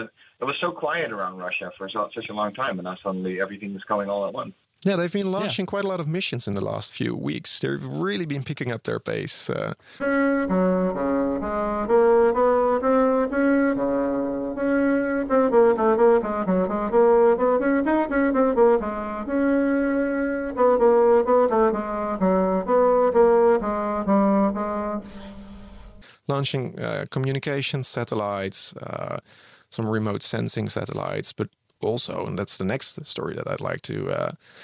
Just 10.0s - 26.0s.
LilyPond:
\new Staff \with { instrumentName = "bassoon" } { \time 4/4 \tempo 4 = 128 cis'4 fis4 cis4 gis4 | ais4 b4 c'4 cis'4 | cis4.~ cis16 cis'4. c'8 ais16~ | ais16 a8 ais8 gis8 fis8 gis8 ais4 b16~ |
b16 cis'8 dis'8 cis'8 c'8 ais8 gis4 cis'16~ | cis'2~ cis'8 b8 ais4 | b8 a8 gis4 fis4 b4 | ais4 gis4 g4 gis4 | }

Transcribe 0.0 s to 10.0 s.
and It was so quiet around Russia for such a long time, and now suddenly everything is coming all at once. Yeah, they've been launching quite a lot of missions in the last few weeks. They've really been picking up their pace, uh,